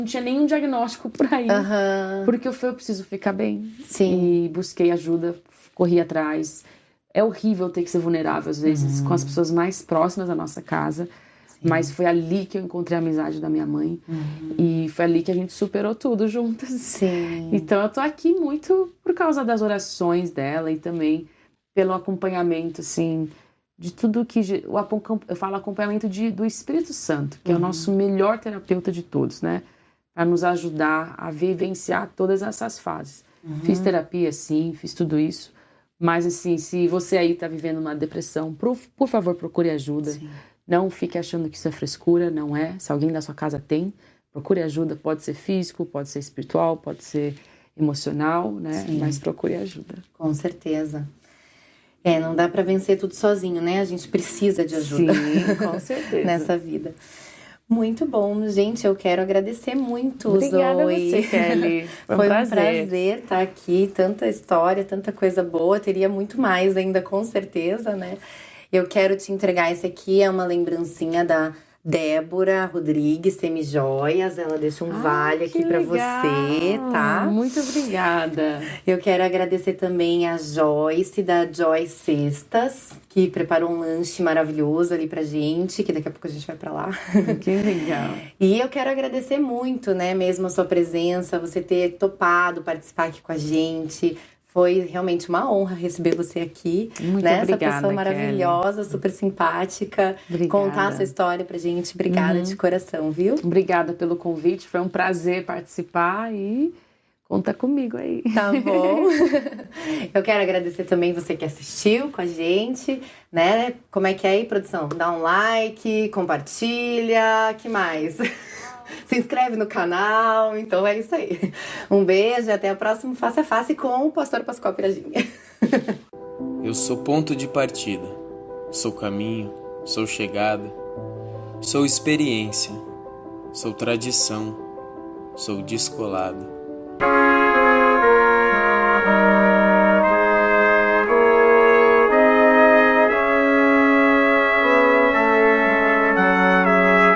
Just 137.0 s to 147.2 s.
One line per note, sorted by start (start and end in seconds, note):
137.00 137.50 C#4
137.00 139.02 F4
137.00 138.00 G#4
137.00 140.03 C#5
137.52 138.00 C4
138.00 138.51 A#3
138.00 140.04 A#4
138.51 139.02 G#3
139.03 140.05 G3
139.03 141.06 D#4
140.03 141.07 G#3
140.03 141.05 C5
140.10 145.12 G#4
141.06 142.09 A#3
141.06 142.07 E4
141.06 142.09 C#5
142.07 143.11 C4
142.07 143.09 D#4
142.07 143.08 D#5
143.08 144.61 C#4
143.08 147.16 C#4
143.08 146.14 E5
144.61 145.12 B3
145.12 145.65 A3
145.12 146.65 A4
145.65 146.16 G#3
146.15 147.16 F#3
146.15 146.65 F#5
146.65 147.16 G#4
146.65 147.16 E5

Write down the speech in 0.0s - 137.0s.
não tinha nenhum diagnóstico por ir. Uhum. Porque eu fui, eu preciso ficar bem. Sim. E busquei ajuda, corri atrás é horrível ter que ser vulnerável, às vezes, uhum. com as pessoas mais próximas da nossa casa. Sim. Mas foi ali que eu encontrei a amizade da minha mãe. Uhum. E foi ali que a gente superou tudo juntas. Sim. Então eu tô aqui muito por causa das orações dela e também pelo acompanhamento, assim, de tudo que. eu falo acompanhamento de, do Espírito Santo, que uhum. é o uhum. nosso melhor terapeuta de todos, né? Para nos ajudar a vivenciar todas essas fases. Uhum. Fiz terapia, sim, fiz tudo isso. Mas assim, se você aí está vivendo uma depressão, por, por favor, procure ajuda. Sim. Não fique achando que isso é frescura, não é. Se alguém da sua casa tem, procure ajuda. Pode ser físico, pode ser espiritual, pode ser emocional, né? Sim. Mas procure ajuda. Com certeza. É, não dá para vencer tudo sozinho, né? A gente precisa de ajuda. Sim, com certeza. nessa vida. Muito bom, gente. Eu quero agradecer muito, Obrigada Zoe. A você, Kelly. Foi, Foi um, prazer. prazer estar aqui. Tanta história, tanta coisa boa. Teria muito mais ainda, com certeza, né? Eu quero te entregar esse aqui, é uma lembrancinha da, Débora Rodrigues Semijoias. Ela deixa um vale aqui para você, tá? Muito obrigada. Eu quero agradecer também a Joyce da Joy Cestas, que preparou um lanche maravilhoso ali pra gente, que daqui a pouco a gente vai para lá. Que legal. e eu quero agradecer muito, né, mesmo a sua presença, você ter topado participar aqui com a gente foi realmente uma honra receber você aqui. Muito né? obrigada, Essa pessoa maravilhosa, Kelly. super simpática. Obrigada. Contar a sua história pra gente. Obrigada uhum. de coração, viu? Obrigada pelo convite. Foi um prazer participar e conta comigo aí. Tá bom. Eu quero agradecer também você que assistiu com a gente, né? Como é que é aí, produção? Dá um like, compartilha, que mais? se inscreve no canal. Então é isso aí. Um beijo e até o próximo Face a Face com o Pastor Pascoal Piradinha. Eu sou ponto de partida, sou caminho, sou chegada, sou experiência, sou tradição, sou descolado.